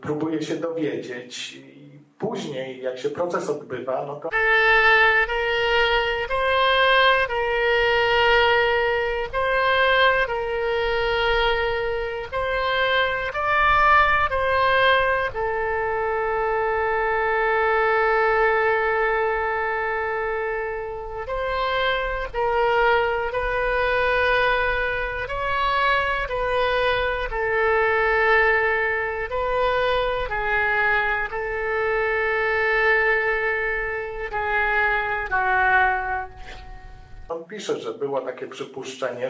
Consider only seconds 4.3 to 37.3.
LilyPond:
\new Staff \with { instrumentName = "oboe" } { \time 4/4 \tempo 4 = 60 a'4 ais'4 c''4 ais'4~ | ais'4 c''4 ais'2 | c''4 d''4 c''4 a'4~ | a'1~ |
a'4 c''4 ais'4 b'4~ | b'4 cis''4 b'4 a'4~ | a'4 b'4 gis'4 a'4~ | a'2 gis'4 fis'4 | }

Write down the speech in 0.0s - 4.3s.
próbuje się dowiedzieć. Później, jak się proces odbywa, no to